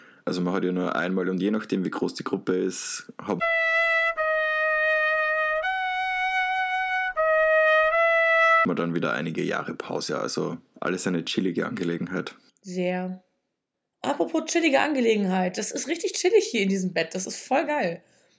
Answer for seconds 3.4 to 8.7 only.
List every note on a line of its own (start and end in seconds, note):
3.40 4.15 E5
4.16 5.62 D#5
5.62 7.12 F#5
7.16 7.91 D#5
7.91 8.65 E5